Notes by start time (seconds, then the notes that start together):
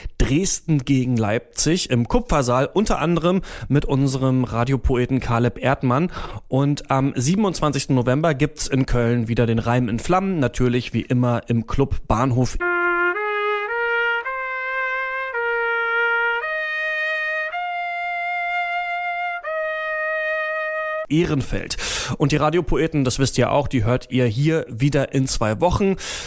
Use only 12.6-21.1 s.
12.60 F4
13.14 G#4
13.68 A#4
14.24 C5
15.33 A#4
16.41 D#5
17.51 F5
19.43 D#5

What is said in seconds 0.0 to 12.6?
Dresden gegen Leipzig im Kupfersaal, unter anderem mit unserem Radiopoeten Caleb Erdmann. Und am 27. November gibt's in Köln wieder den Reim in Flammen, natürlich wie immer im Club Bahnhof